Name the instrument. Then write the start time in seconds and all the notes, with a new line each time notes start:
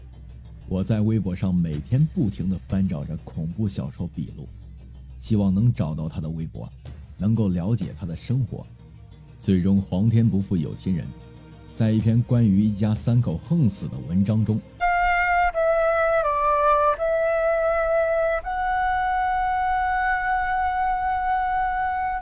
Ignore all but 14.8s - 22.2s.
flute
14.80 F5
15.53 E5
16.23 D5
16.98 E5
18.43 F#5